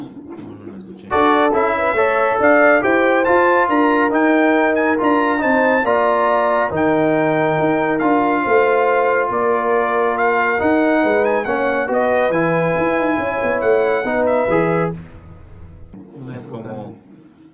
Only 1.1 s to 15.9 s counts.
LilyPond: <<
  \new Staff \with { instrumentName = "trumpet" } { \time 4/4 \tempo 4 = 139 d''4 e''2 f''4 | g''4 a''4 ais''4 g''4~ | g''8 gis''8 ais''4 a''4 ais''4~ | ais''4 g''2. |
f''2. d''4~ | d''4 f''4 fis''4. gis''8 | fis''4 dis''4 gis''2~ | gis''4 fis''4. e''4. | }
  \new Staff \with { instrumentName = "horn" } { \time 4/4 a'4. b'8 cis''4 d''4 | c''2 ais'2~ | ais'2 c''4 d''4~ | d''4 ais'2.~ |
ais'4 c''2 ais'4~ | ais'2. b'4 | cis''4 b'2. | cis''2 b'2 | }
  \new Staff \with { instrumentName = "trombone" } { \time 4/4 fis'4 e'4 a'2 | g'4 f'2 dis'4~ | dis'4 f'4 dis'4 f'4~ | f'4 dis'2. |
f'1~ | f'2 dis'2 | cis'4 fis'4 e'2~ | e'2 dis'4 gis'4 | }
  \new Staff \with { instrumentName = "tuba" } { \time 4/4 d'4 cis'4 a4 d'4 | e'4 f'4 d'4 dis'4~ | dis'4 d'4 c'4 ais4~ | ais4 dis2 dis'4 |
d'4 a2 ais4~ | ais2 dis'4 gis4 | ais4 b4 e4 e'8 dis'8 | cis'8 b8 a4 b4 e4 | }
>>